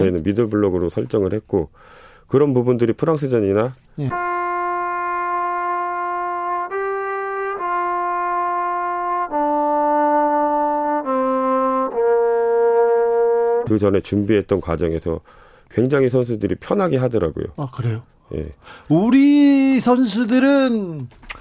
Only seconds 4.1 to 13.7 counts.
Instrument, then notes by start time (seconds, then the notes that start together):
trombone
4.10 F4
6.70 G4
7.58 F4
9.30 D4
11.04 C4
11.92 A#3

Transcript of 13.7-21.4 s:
그 전에 준비했던 과정에서 굉장히 선수들이 편하게 하더라고요. 아 그래요. 예. 우리 선수들은